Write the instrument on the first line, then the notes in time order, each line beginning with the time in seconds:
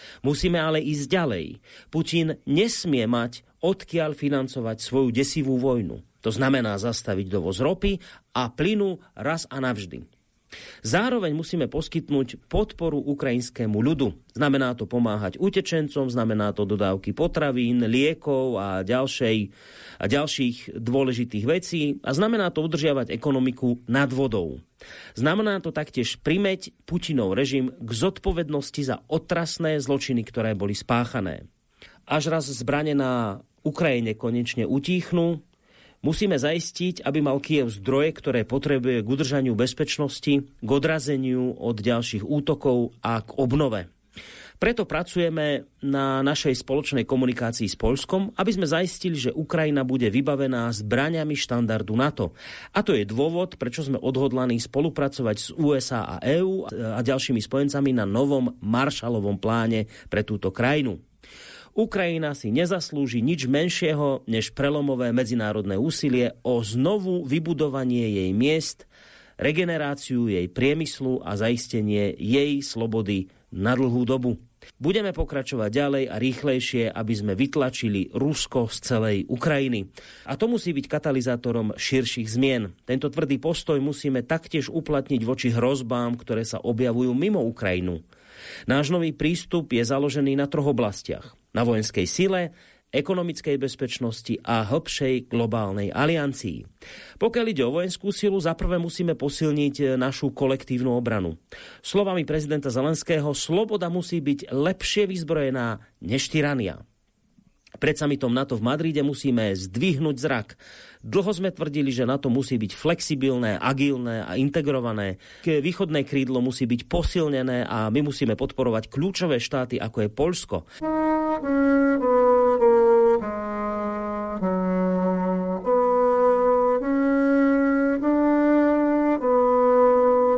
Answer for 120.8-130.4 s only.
bassoon
120.80 D#4
121.41 C#4
121.99 B3
122.58 A#3
123.20 G#3
124.39 F#3
125.63 B3
126.79 C#4
128.00 D4
129.19 B3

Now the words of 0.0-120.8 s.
Musíme ale ísť ďalej. Putin nesmie mať odkiaľ financovať svoju desivú vojnu. To znamená zastaviť dovoz ropy a plynu raz a navždy. Zároveň musíme poskytnúť podporu ukrajinskému ľudu. Znamená to pomáhať utečencom, znamená to dodávky potravín, liekov a, ďalšej, a ďalších dôležitých vecí a znamená to udržiavať ekonomiku nad vodou. Znamená to taktiež primeť Putinov režim k zodpovednosti za otrasné zločiny, ktoré boli spáchané. Až raz zbrane na Ukrajine konečne utíchnú, Musíme zaistiť, aby mal Kiev zdroje, ktoré potrebuje k udržaniu bezpečnosti, k odrazeniu od ďalších útokov a k obnove. Preto pracujeme na našej spoločnej komunikácii s Polskom, aby sme zaistili, že Ukrajina bude vybavená zbraňami štandardu NATO. A to je dôvod, prečo sme odhodlaní spolupracovať s USA a EÚ a ďalšími spojencami na novom Marshallovom pláne pre túto krajinu. Ukrajina si nezaslúži nič menšieho než prelomové medzinárodné úsilie o znovu vybudovanie jej miest, regeneráciu jej priemyslu a zaistenie jej slobody na dlhú dobu. Budeme pokračovať ďalej a rýchlejšie, aby sme vytlačili Rusko z celej Ukrajiny. A to musí byť katalizátorom širších zmien. Tento tvrdý postoj musíme taktiež uplatniť voči hrozbám, ktoré sa objavujú mimo Ukrajinu. Náš nový prístup je založený na troch oblastiach. Na vojenskej sile, ekonomickej bezpečnosti a hĺbšej globálnej aliancii. Pokiaľ ide o vojenskú silu, zaprvé musíme posilniť našu kolektívnu obranu. Slovami prezidenta Zelenského, sloboda musí byť lepšie vyzbrojená než tyrania. Pred samitom NATO v Madride musíme zdvihnúť zrak. Dlho sme tvrdili, že NATO musí byť flexibilné, agilné a integrované. Východné krídlo musí byť posilnené a my musíme podporovať kľúčové štáty, ako je Polsko.